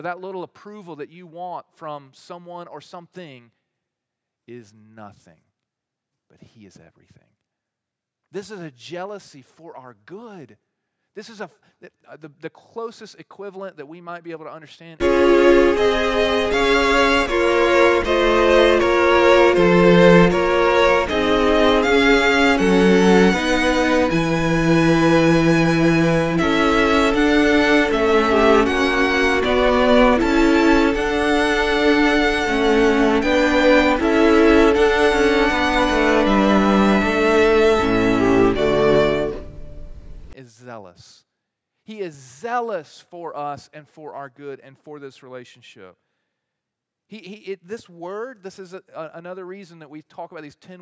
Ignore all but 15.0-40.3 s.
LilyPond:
<<
  \new Staff \with { instrumentName = "violin" } { \time 4/4 \tempo 4 = 79 cis''4 dis''4 f''4 cis''4 | dis''4 cis''4 c''4 cis''4 | dis''4 f''4 fis''2 | gis''2. e''4 |
fis''4 e''4 fis''4 d''4 | a''4 fis''2. | g''4 e''4 fis''2 | e''2. d''4 | }
  \new Staff \with { instrumentName = "violin" } { \time 4/4 gis'2 cis''4 f'4 | c''4 ais'4 a'4 ais'4 | gis'2 a'4 b'4~ | b'2. a'4~ |
a'4. g'8 fis'2 | a'1 | b'4 a'2 b'4~ | b'4 a'4. g'8 fis'4 | }
  \new Staff \with { instrumentName = "viola" } { \time 4/4 f'4 gis'2 ais'4 | f'1 | dis'4 cis'2 dis'4 | e'1 |
d'4 cis'2 b4 | e'4 d'2 cis'4 | d'4 e'4 d'2~ | d'2 cis'4 a4 | }
  \new Staff \with { instrumentName = "cello" } { \time 4/4 cis'4 c'4 cis'4 ais4 | a4 ais4 f4 ais4 | c'4 cis'4 fis4 b4 | e2. cis'4 |
d'4 a4 ais4 b4 | cis'4 d'2 a4 | b4 cis'4 d'8 cis'8 b8 a8 | g4 a4 a,4 d4 | }
>>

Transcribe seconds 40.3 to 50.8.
is zealous. He is zealous for us and for our good and for this relationship. He, he, it, this word, this is a, a, another reason that we talk about these 10